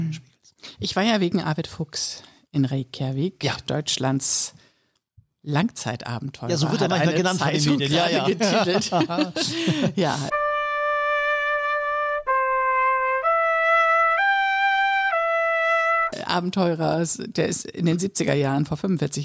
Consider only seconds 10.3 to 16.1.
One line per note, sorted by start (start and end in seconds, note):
10.30 12.24 D5
12.26 13.23 C5
13.23 14.17 E5
14.17 15.11 G5
15.11 16.08 E5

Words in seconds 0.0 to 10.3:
Meeresspiegels. Ich war ja wegen Arvid Fuchs in Reykjavik, ja. Deutschlands Langzeitabenteurer. Ja, so wird er manchmal genannt von den Medien. Ja, ja. Getitelt. ja,